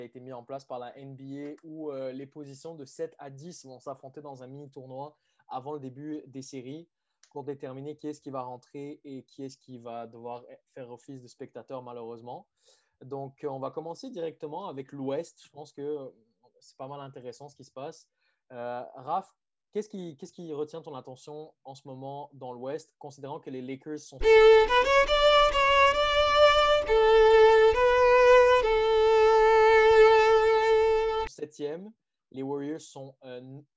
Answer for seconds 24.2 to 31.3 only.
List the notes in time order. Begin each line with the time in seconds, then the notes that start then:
24.23 A4
24.68 B4
24.84 C#5
25.07 D5
25.52 C#5
25.94 D5
26.87 A4
27.74 B4
28.62 A4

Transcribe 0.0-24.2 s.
été mis en place par la NBA où euh, les positions de 7 à 10 vont s'affronter dans un mini-tournoi avant le début des séries pour déterminer qui est-ce qui va rentrer et qui est-ce qui va devoir faire office de spectateur, malheureusement. Donc, on va commencer directement avec l'Ouest. Je pense que c'est pas mal intéressant ce qui se passe. Euh, Raph, Qu'est-ce qui, retient ton attention en ce moment dans l'Ouest, considérant que les Lakers sont